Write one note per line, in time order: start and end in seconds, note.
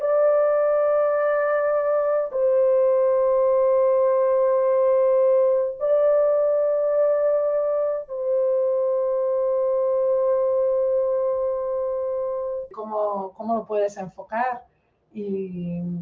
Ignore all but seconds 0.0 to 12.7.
0.00 2.31 D5
2.31 5.77 C5
5.80 8.08 D5
8.08 12.70 C5